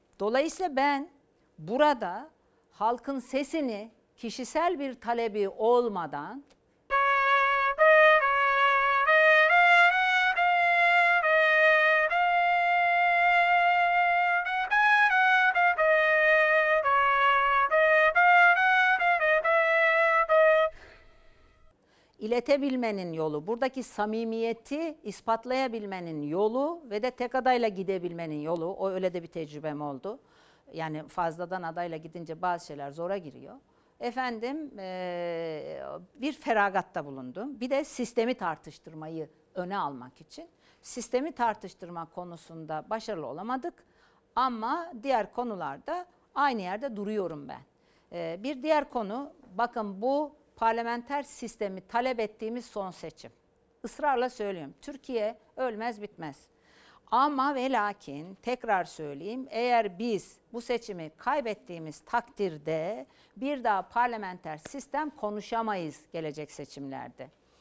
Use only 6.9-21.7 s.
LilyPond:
\new Staff \with { instrumentName = "trumpet" } { \time 4/4 \tempo 4 = 139 cis''2 dis''4 cis''4~ | cis''4 dis''4 f''4 fis''4 | f''2 dis''2 | f''1~ |
f''4. fis''8 gis''4 fis''4 | f''8 dis''2~ dis''8 cis''4~ | cis''4 dis''4 f''4 fis''4 | f''8 dis''8 e''2 dis''4 | }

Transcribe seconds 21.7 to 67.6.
iletebilmenin yolu, buradaki samimiyeti ispatlayabilmenin yolu ve de tek adayla gidebilmenin yolu. O öyle de bir tecrübem oldu. Yani fazladan adayla gidince bazı şeyler zora giriyor. Efendim eee, bir feragatta bulundum. Bir de sistemi tartıştırmayı öne almak için. Sistemi tartıştırma konusunda başarılı olamadık. Ama diğer konularda aynı yerde duruyorum ben. Ee, bir diğer konu bakın bu parlamenter sistemi talep ettiğimiz son seçim. Israrla söylüyorum. Türkiye ölmez bitmez. Ama ve lakin tekrar söyleyeyim eğer biz bu seçimi kaybettiğimiz takdirde bir daha parlamenter sistem konuşamayız gelecek seçimlerde.